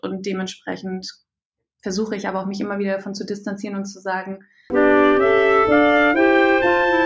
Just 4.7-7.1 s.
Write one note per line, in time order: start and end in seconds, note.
4.70 5.17 B3
4.70 5.18 D4
4.70 5.67 G4
4.70 5.19 D5
5.17 5.64 C#4
5.17 6.16 A4
5.17 5.67 E5
5.67 6.13 D4
5.67 6.14 D5
5.67 6.15 F5
6.13 6.60 E4
6.13 6.62 G4
6.13 7.06 C5
6.13 6.61 G5
6.61 6.86 F4
6.61 7.06 F4
6.61 7.06 A5
6.88 7.06 E4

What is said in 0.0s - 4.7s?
Und dementsprechend versuche ich aber auch mich immer wieder davon zu distanzieren und zu sagen,